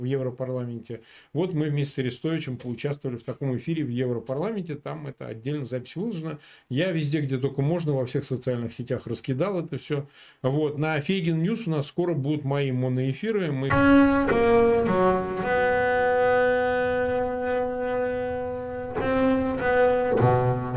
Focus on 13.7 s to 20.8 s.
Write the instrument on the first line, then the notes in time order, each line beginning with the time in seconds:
double bass
13.70 C#4
14.30 A#3
14.86 F#3
15.43 B3
19.00 C4
19.60 B3
20.20 B2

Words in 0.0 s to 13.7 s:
Европарламенте. Вот мы вместе с Арестовичем поучаствовали в таком эфире в Европарламенте, там это отдельно запись выложена. Я везде, где только можно, во всех социальных сетях раскидал это все. Вот. На Фейгин News у нас скоро будут мои моноэфиры, мы